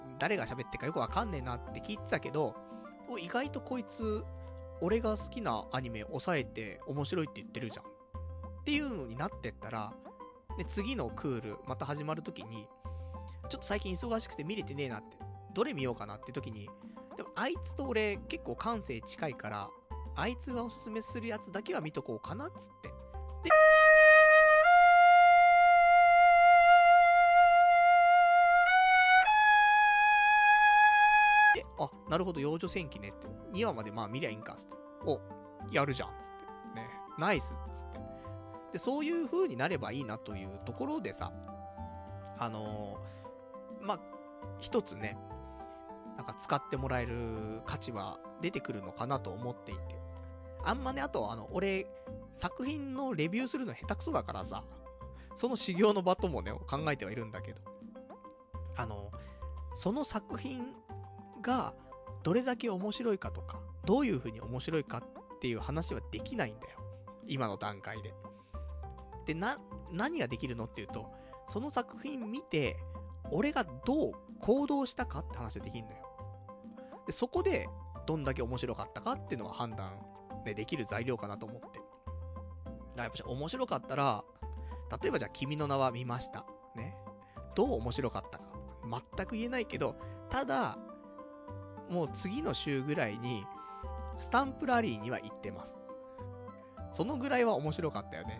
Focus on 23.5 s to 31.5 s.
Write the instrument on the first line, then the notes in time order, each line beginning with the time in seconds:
trumpet
23.50 D#5
24.63 F5
28.66 F#5
29.24 G#5